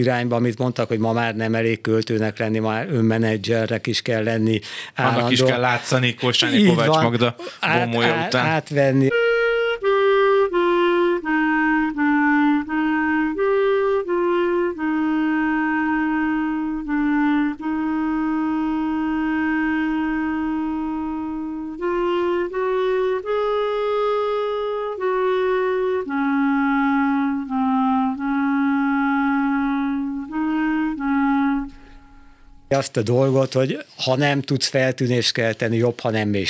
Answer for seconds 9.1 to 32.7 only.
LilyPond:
\new Staff \with { instrumentName = "clarinet" } { \time 4/4 \tempo 4 = 85 ais'4 g'4 f'4 dis'4 | d'4 dis'4 g'4 f'4 | dis'2. d'4 | dis'1~ |
dis'2 f'4 fis'4 | gis'2~ gis'8 fis'4. | cis'2 c'4 cis'4~ | cis'2 dis'4 cis'4 | }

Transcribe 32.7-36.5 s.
azt a dolgot, hogy ha nem tudsz feltűnést kelteni, jobb, ha nem mész